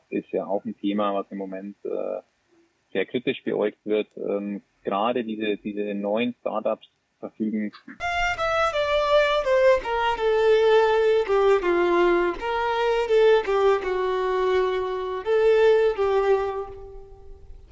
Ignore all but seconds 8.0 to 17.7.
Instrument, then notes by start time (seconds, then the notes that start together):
violin
8.00 F5
8.37 E5
8.72 D5
9.44 C5
9.83 A#4
10.17 A4
11.26 G4
11.62 F4
12.39 A#4
13.08 A4
13.45 G4
13.83 F#4
15.24 A4
15.95 G4